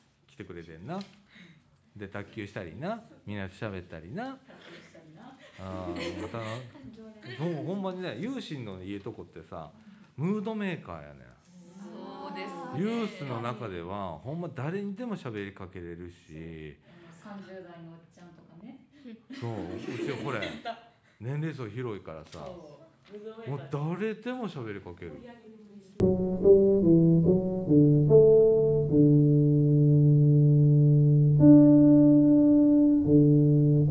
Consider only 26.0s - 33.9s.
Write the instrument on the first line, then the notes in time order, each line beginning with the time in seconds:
tuba
26.00 F#3
26.43 G3
26.82 E3
27.26 F#3
27.67 D3
28.08 A3
28.89 D3
31.39 D4
33.05 D3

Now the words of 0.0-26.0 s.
趣味は来てくれてんな。で卓球したりな。みんなと喋ったりな。あーまたな。もうほんまにねユーシンの家とこってさムードメーカーやねん。そうですユースの中ではほんま誰にでも喋りかけれるし。30代のおっちゃんとかね。そううちこれ年齢層広いからさもう誰でも喋りかける。